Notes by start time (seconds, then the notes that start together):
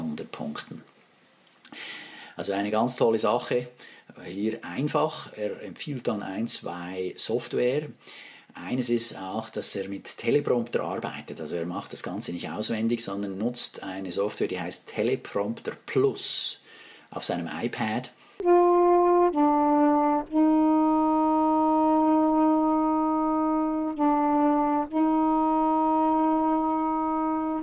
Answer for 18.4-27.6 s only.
18.40 F4
19.30 D4
20.27 D#4
23.94 D4
24.87 D#4